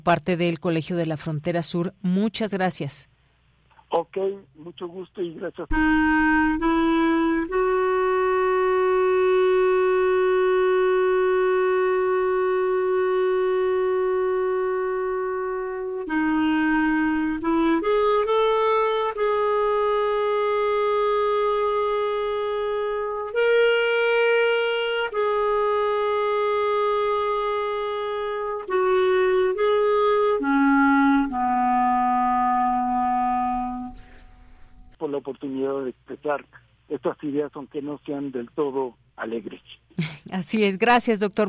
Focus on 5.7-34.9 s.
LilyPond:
\new Staff \with { instrumentName = "clarinet" } { \time 4/4 \tempo 4 = 68 dis'4 e'4 fis'2~ | fis'1~ | fis'2.~ fis'8. dis'16~ | dis'4~ dis'16 e'8 gis'8 a'4 gis'8.~ |
gis'1 | ais'2 gis'2~ | gis'2 fis'4 gis'4 | cis'4 b2. | }